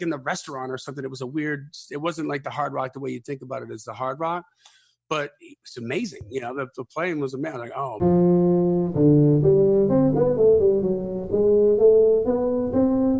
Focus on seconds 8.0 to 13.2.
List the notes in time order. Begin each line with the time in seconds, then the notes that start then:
8.00 F3
8.94 D3
9.42 G3
9.89 C4
10.15 B3
10.36 A3
10.59 G3
10.82 F#3
11.31 G#3
11.78 A3
12.25 B3
12.72 C4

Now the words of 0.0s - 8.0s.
in the restaurant or something. It was a weird. It wasn't like the Hard Rock the way you think about it as the Hard Rock, but it's amazing. You know, the, the playing was amazing. Like, oh